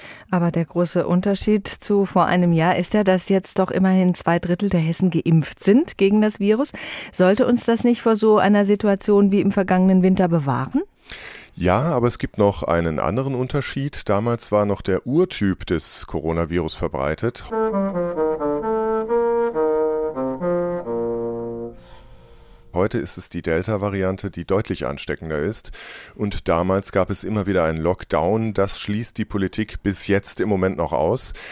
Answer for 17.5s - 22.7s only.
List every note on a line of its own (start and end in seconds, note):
17.50 17.71 A3
17.71 17.92 G3
17.92 18.14 F3
18.15 18.37 D#3
18.38 18.60 D3
18.61 19.05 A3
19.07 19.52 A#3
19.52 20.13 D#3
20.13 20.35 C3
20.40 20.83 F3
20.83 21.72 A#2